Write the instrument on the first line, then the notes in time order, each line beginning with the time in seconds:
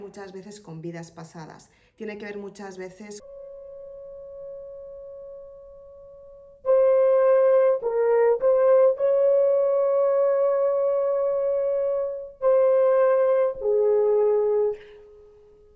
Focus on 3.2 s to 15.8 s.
horn
3.20 C#5
6.65 C5
7.82 A#4
8.40 C5
8.97 C#5
12.40 C5
13.61 G#4